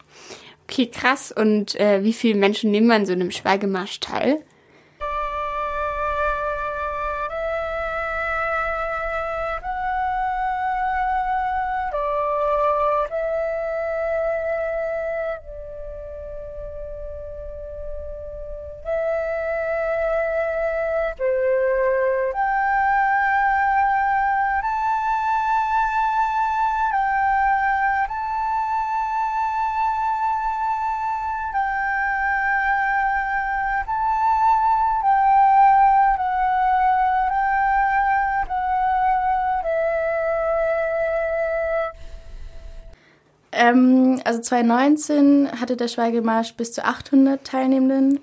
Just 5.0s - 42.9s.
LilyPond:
\new Staff \with { instrumentName = "flute" } { \time 4/4 \tempo 4 = 52 d''2 e''2 | fis''2 d''4 e''4~ | e''4 d''2. | e''2 c''4 g''4~ |
g''4 a''2 g''4 | a''2. g''4~ | g''4 a''4 g''4 fis''4 | g''4 fis''4 e''2 | }